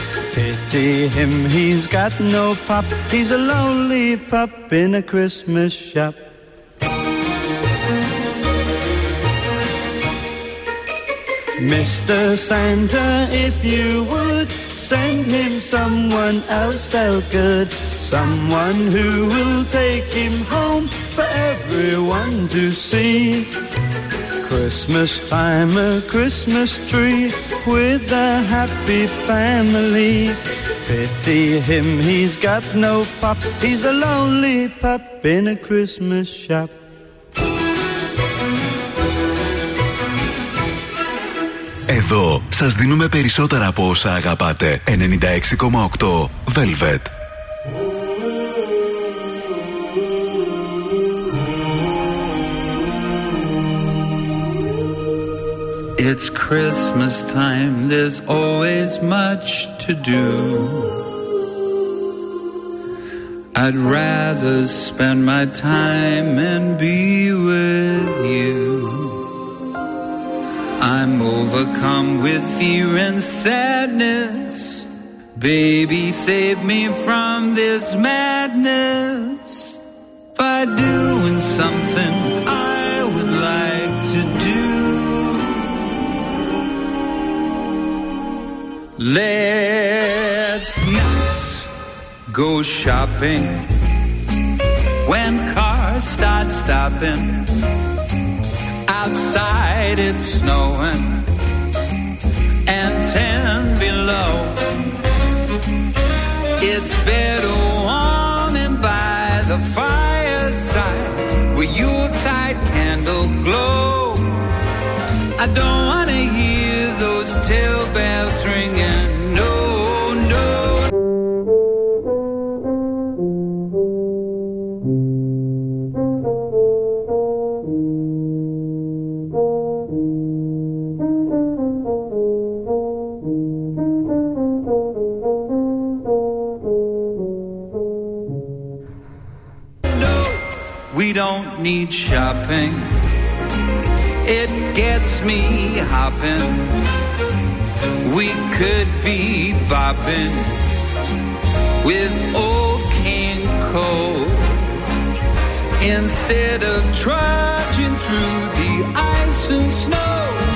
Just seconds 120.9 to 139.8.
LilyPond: \new Staff \with { instrumentName = "tuba" } { \time 4/4 \tempo 4 = 107 g4 a4 b4 c'4 | f4 g2 c4~ | c4 c'8 ais8 a4 ais4 | dis2. ais4 |
dis2 dis'8 d'8 c'8 ais8 | gis4 ais4 dis4 dis'8 d'8 | c'8 ais8 gis8 ais8 c'4 ais4 | gis4 fis4 gis4 cis4 | }